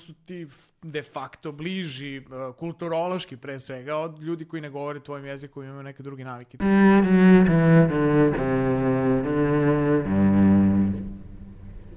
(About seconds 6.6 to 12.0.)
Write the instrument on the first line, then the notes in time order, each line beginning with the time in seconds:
cello
6.60 G3
7.03 F#3
7.47 E3
7.89 D3
8.37 C3
9.23 D3
10.05 G2